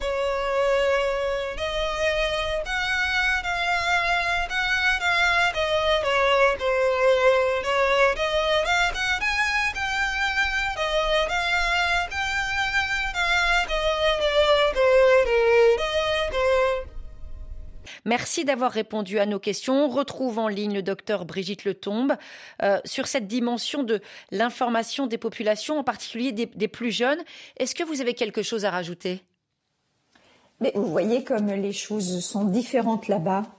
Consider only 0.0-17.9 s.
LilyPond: \new Staff \with { instrumentName = "violin" } { \time 4/4 \tempo 4 = 114 cis''2. dis''4~ | dis''4 fis''4. f''4.~ | f''8 fis''4 f''4 dis''4 cis''8~ | cis''8 c''2 cis''4 dis''8~ |
dis''8 f''8 fis''8 gis''4 g''4.~ | g''8 dis''4 f''4. g''4~ | g''4 f''4 dis''4 d''4 | c''4 ais'4 dis''4 c''4 | }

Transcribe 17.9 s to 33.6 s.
Merci d'avoir répondu à nos questions. On retrouve en ligne le docteur Brigitte Letombe euh, sur cette dimension de l'information des populations, en particulier des, des plus jeunes. Est-ce que vous avez quelque chose à rajouter? Mais Vous voyez comme les choses sont différentes là-bas.